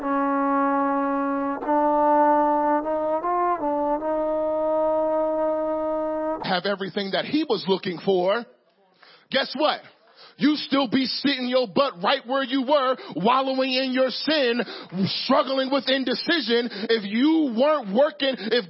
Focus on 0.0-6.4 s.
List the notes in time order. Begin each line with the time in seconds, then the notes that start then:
0.00 C#4
1.65 D4
2.83 D#4
3.22 F4
3.59 D4
3.99 D#4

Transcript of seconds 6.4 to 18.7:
have everything that he was looking for, guess what? You still be sitting your butt right where you were, wallowing in your sin, struggling with indecision if you weren't working, if